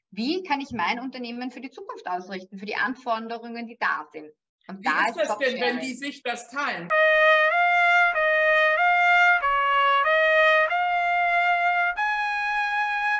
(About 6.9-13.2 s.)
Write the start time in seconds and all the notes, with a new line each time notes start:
6.90 D#5
7.50 F5
8.14 D#5
8.76 F5
9.41 C#5
10.04 D#5
10.69 F5
11.96 G#5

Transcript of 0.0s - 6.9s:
Wie kann ich mein Unternehmen für die Zukunft ausrichten, für die Anforderungen, die da sind? Und Wie da ist das denn, wenn die sich das teilen?